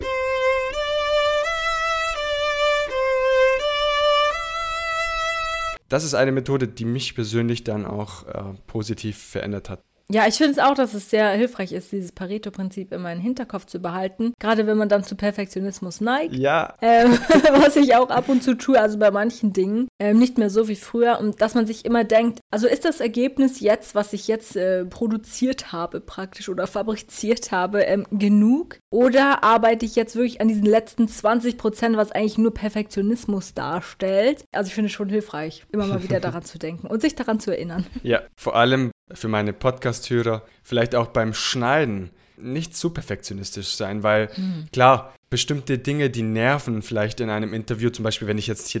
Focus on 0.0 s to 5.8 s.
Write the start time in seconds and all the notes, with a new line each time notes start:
0.02 C5
0.73 D5
1.43 E5
2.15 D5
2.89 C5
3.59 D5
4.31 E5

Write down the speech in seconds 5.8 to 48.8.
Das ist eine Methode, die mich persönlich dann auch äh, positiv verändert hat. Ja, ich finde es auch, dass es sehr hilfreich ist, dieses Pareto-Prinzip immer im Hinterkopf zu behalten. Gerade wenn man dann zu Perfektionismus neigt. Ja, Ähm, was ich auch ab und zu tue, also bei manchen Dingen, ähm, nicht mehr so wie früher. Und dass man sich immer denkt, also ist das Ergebnis jetzt, was ich jetzt äh, produziert habe praktisch oder fabriziert habe, ähm, genug? Oder arbeite ich jetzt wirklich an diesen letzten 20 Prozent, was eigentlich nur Perfektionismus darstellt? Also ich finde es schon hilfreich, immer mal wieder daran zu denken und sich daran zu erinnern. ja, vor allem für meine Podcast-Hörer, vielleicht auch beim Schneiden nicht zu perfektionistisch sein, weil klar, bestimmte Dinge, die nerven vielleicht in einem Interview, zum Beispiel, wenn ich jetzt hier